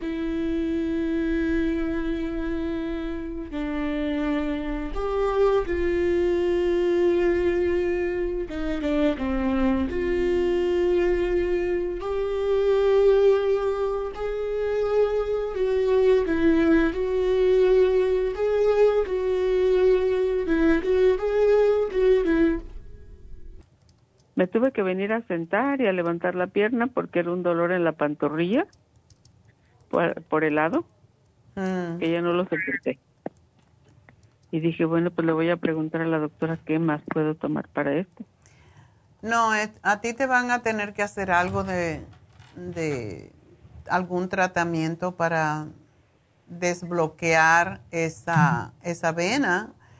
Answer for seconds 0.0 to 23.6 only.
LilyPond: \new Staff \with { instrumentName = "viola" } { \time 4/4 \tempo 4 = 85 e'1~ | e'4 d'2 g'4 | f'1 | dis'8 d'8 c'4 f'2~ |
f'4 g'2. | gis'2 fis'4 e'4 | fis'2 gis'4 fis'4~ | fis'4 e'8 fis'8 gis'4 fis'8 e'8 | }